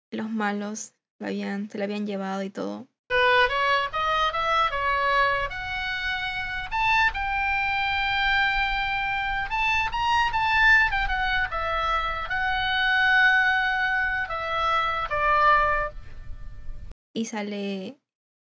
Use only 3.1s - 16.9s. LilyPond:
\new Staff \with { instrumentName = "oboe" } { \time 4/4 \tempo 4 = 150 b'4 cis''4 dis''4 e''4 | cis''2 fis''2~ | fis''4 a''4 g''2~ | g''1 |
a''4 ais''4 a''4. g''8 | fis''4 e''2 fis''4~ | fis''1 | e''2 d''2 | }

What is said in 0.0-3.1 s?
los malos, lo habían, se lo habían llevado y todo,